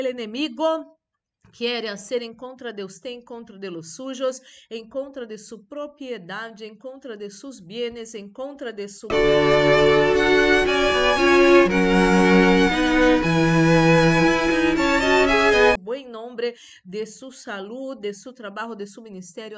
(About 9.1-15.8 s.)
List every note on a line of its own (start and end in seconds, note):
9.10 10.12 D3
9.10 11.17 F#4
9.10 10.64 A4
9.10 10.14 D5
10.12 10.64 D4
10.12 10.66 F#5
10.66 10.91 C#4
10.66 11.17 D5
10.66 11.68 G#5
10.92 11.16 B3
11.16 11.65 C#4
11.16 11.69 F4
11.16 11.67 C#5
11.65 12.67 F#3
11.65 12.70 C#4
11.65 12.70 A#4
11.65 13.21 F#5
12.69 13.20 B3
12.69 13.22 D#4
12.69 14.75 B4
13.21 14.24 E3
13.21 15.02 E4
13.21 14.75 G#5
14.24 14.49 E4
14.51 14.76 D#4
14.76 15.52 C#4
14.76 15.00 C#5
14.76 15.27 A5
15.00 15.28 F#4
15.00 15.25 D#5
15.25 15.75 G#4
15.25 15.51 E5
15.25 15.75 G#5
15.51 15.75 B3
15.51 15.75 D#5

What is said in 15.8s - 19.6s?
buen nombre, de su salud, de su trabajo, de su ministerio,